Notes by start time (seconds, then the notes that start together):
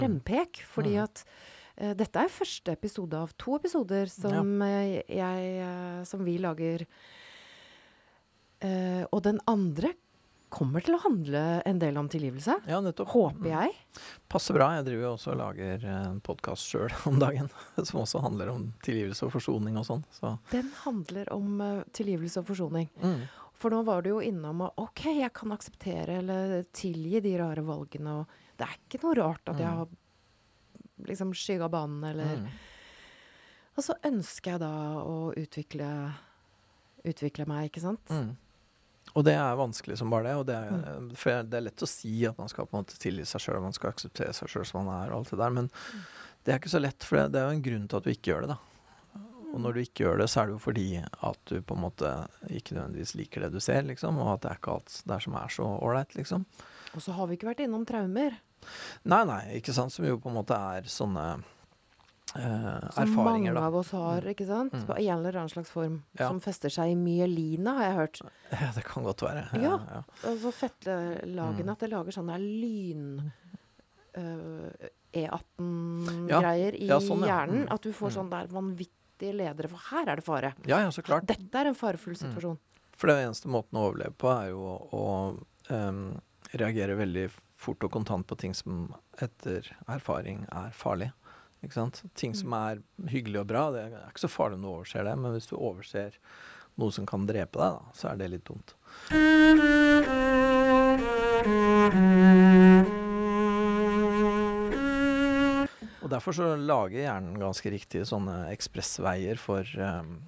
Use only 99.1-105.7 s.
99.11 D#4
99.57 D4
100.06 C4
100.98 A#3
101.44 G#3
101.92 F#3
102.84 G#3
104.73 C#4